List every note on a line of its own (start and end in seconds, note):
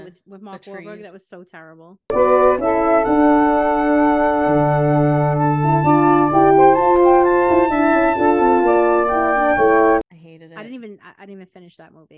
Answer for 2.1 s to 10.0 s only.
2.10 2.57 B3
2.10 2.57 F#4
2.10 2.59 B4
2.10 2.57 D5
2.57 3.04 C#4
2.57 3.04 E4
2.57 5.84 A4
2.57 3.04 E5
3.04 5.61 D4
3.04 4.46 D4
3.04 5.37 F#5
4.46 5.83 D3
5.38 6.31 A5
5.63 5.83 E4
5.83 6.30 D4
5.83 6.29 F4
5.83 6.53 D5
6.31 6.78 E4
6.31 6.76 G4
6.31 6.74 G5
6.56 7.69 C5
6.74 7.69 F4
6.74 7.48 F4
6.74 6.97 A5
7.04 7.24 G5
7.24 9.08 A5
7.49 7.69 E4
7.69 7.92 D4
7.69 8.15 E4
7.69 8.15 E5
7.93 8.16 C#4
8.15 8.39 D4
8.15 9.08 F4
8.15 8.62 A4
8.39 8.62 C4
8.62 9.55 A#3
8.62 9.54 D5
9.08 9.34 E4
9.08 10.01 G5
9.35 9.58 D4
9.54 10.01 A3
9.54 10.01 E4
9.54 10.00 C#5